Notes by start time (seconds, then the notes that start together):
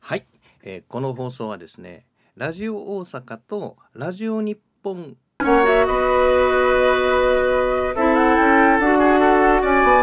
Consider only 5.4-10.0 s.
5.40 A#3 C#4 C#5 F#5
5.62 F#4 E5
5.85 B3 B4 D#5
7.95 C4 E4 A4 E5
8.15 F#5
8.36 C#4 G5
8.79 D4 F#4 F#5
8.98 G#4
9.19 A4
9.61 C#4 D5 G#5
9.83 B3